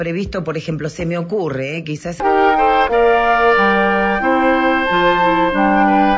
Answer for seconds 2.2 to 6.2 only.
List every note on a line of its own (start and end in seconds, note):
2.20 2.88 D#4
2.20 2.53 G4
2.20 2.56 A#4
2.20 2.87 G5
2.56 2.89 A4
2.56 2.90 C5
2.88 3.54 A#3
2.88 4.20 A#4
2.88 4.22 D5
2.88 3.54 F5
3.56 4.20 G3
3.56 4.84 G5
4.20 4.86 C4
4.20 4.86 E4
4.20 5.86 C5
4.84 5.52 F3
4.84 5.21 F4
4.84 5.50 A5
5.22 5.51 E4
5.51 6.18 G3
5.51 6.17 D4
5.51 6.18 G5
5.86 6.18 B4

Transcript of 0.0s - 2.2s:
previsto, por ejemplo, se me ocurre, eh, quizás